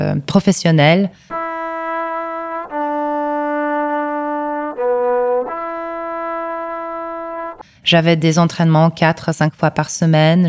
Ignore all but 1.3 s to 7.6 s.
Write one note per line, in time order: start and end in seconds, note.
1.30 2.69 E4
2.69 4.76 D4
4.76 5.45 B3
5.47 7.56 E4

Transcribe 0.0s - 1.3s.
professionnelle.